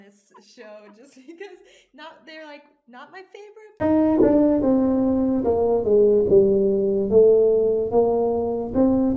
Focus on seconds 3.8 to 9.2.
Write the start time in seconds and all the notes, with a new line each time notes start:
3.80 D#4
4.21 D4
4.61 C4
5.44 A#3
5.84 G#3
6.29 G3
7.10 A3
7.91 A#3
8.74 C4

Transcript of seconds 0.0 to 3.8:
this show just because not they're like not my favorite,